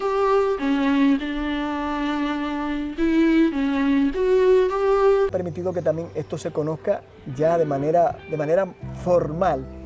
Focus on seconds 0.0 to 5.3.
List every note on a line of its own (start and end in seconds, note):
0.00 0.57 G4
0.58 1.17 C#4
1.20 2.96 D4
2.97 3.52 E4
3.52 4.10 C#4
4.14 4.69 F#4
4.69 5.28 G4